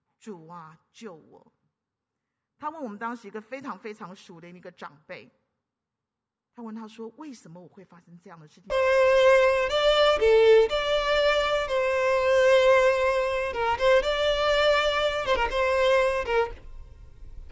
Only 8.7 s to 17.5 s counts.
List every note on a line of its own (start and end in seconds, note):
8.70 9.69 C5
9.69 10.19 D5
10.19 10.69 A4
10.69 11.67 D5
11.67 13.53 C5
13.53 13.78 A#4
13.78 14.02 C5
14.02 15.25 D5
15.25 15.36 C5
15.36 15.48 A#4
15.50 16.25 C5
16.25 16.50 A#4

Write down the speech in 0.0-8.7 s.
主啊，救我！他问我们当时一个非常非常熟的一个长辈，他问他说：为什么我会发生这样的事情？